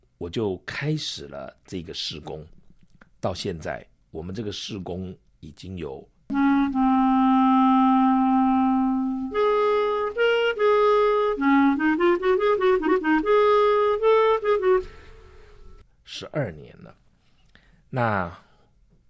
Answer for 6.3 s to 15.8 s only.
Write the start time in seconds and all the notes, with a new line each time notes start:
6.30 C#4
6.70 C4
9.31 G#4
10.15 A#4
10.56 G#4
11.37 C#4
11.76 D#4
11.97 F4
12.19 F#4
12.37 G#4
12.57 F#4
12.79 D#4
12.87 F#4
13.00 D#4
13.22 G#4
13.99 A4
14.41 G#4
14.59 F#4